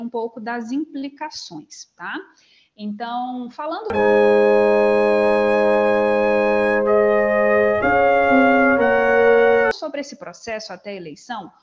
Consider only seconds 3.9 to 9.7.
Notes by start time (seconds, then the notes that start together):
3.90 G#3 D#4 C5 G#5
6.84 G#4 D#5
7.79 C#4 C#5 F5
8.29 C4
8.77 A#3 A#4 F#5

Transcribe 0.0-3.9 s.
um pouco das implicações, tá? Então, falando